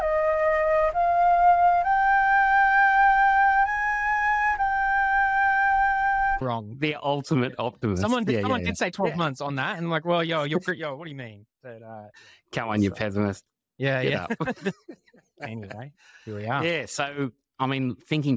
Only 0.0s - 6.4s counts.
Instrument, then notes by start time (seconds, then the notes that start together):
flute
0.00 D#5
0.93 F5
1.83 G5
3.65 G#5
4.57 G5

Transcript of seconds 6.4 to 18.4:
wrong. The ultimate optimist. Someone, did, yeah, someone yeah, did say 12 months on that, and I'm like, well, yo, you're, yo, what do you mean? But, uh, Come on, you pessimist. Yeah, Get yeah. anyway, here we are. Yeah. So I mean, thinking